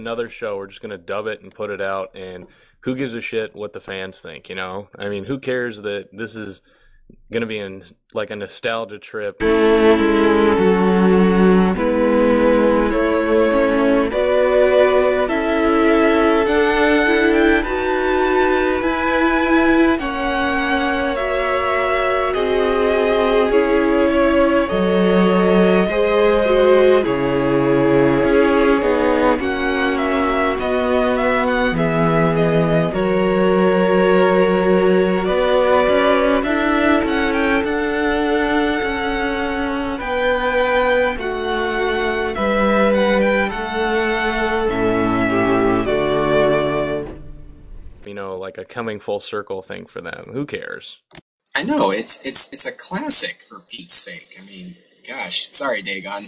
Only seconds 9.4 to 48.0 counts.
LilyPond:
<<
  \new Staff \with { instrumentName = "violin" } { \time 4/4 \tempo 4 = 51 a'2 b'4 cis''4 | d''4 e''4 fis''8. g''16 a''4 | gis''4 fis''4 e''4 dis''4 | cis''4 dis''2 cis''4~ |
cis''4 fis''8 e''8 dis''8 e''16 fis''16 e''8 dis''8 | cis''2 d''4 e''8 fis''16 g''16 | fis''2 g''4 fis''4 | e''8 fis''16 g''16 fis''4 e''4 d''4 | }
  \new Staff \with { instrumentName = "violin" } { \time 4/4 e'4 fis'4 e'2 | b'4 a'2 b'4~ | b'4 cis''2 gis'4~ | gis'8 cis''4. c''4 gis'4~ |
gis'4 fis'2 gis'4 | ais'2 b'4 a'4~ | a'2 b'4 fis'4 | b'4 a'4. g'8 fis'4 | }
  \new Staff \with { instrumentName = "viola" } { \time 4/4 cis'2 b4 a8 cis'8 | fis'4 e'4 d'8 e'8 fis'4 | e'4 cis'4 fis'2 | e'4 a'4 gis'8 fis'8 e'4~ |
e'8 dis'8 cis'4 b2 | fis'2. e'4 | d'1~ | d'2 cis'4 a4 | }
  \new Staff \with { instrumentName = "cello" } { \time 4/4 a8 gis8 fis4 gis4 a4 | b4 cis'4 d'4 dis'4 | e'4 ais2 c'4 | cis'4 fis4 gis4 cis4 |
cis'8 b8 ais4 b4 e4 | fis2 b8 cis'8 d'8 cis'8 | d'4 cis'4 b4 a4 | g4 a4 a,4 d4 | }
>>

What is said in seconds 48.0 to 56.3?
you know, like a coming full circle thing for them? Who cares? I know it's it's it's a classic for Pete's sake. I mean, gosh, sorry, Dagon,